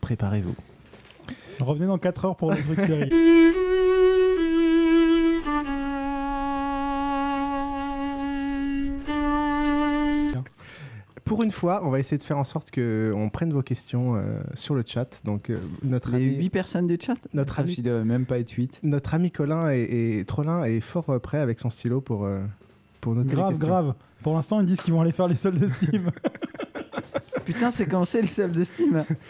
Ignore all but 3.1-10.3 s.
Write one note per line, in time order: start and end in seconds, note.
3.11 3.53 E4
3.53 4.37 F#4
4.37 5.43 E4
5.45 5.64 D4
5.64 9.05 C#4
9.07 10.33 D4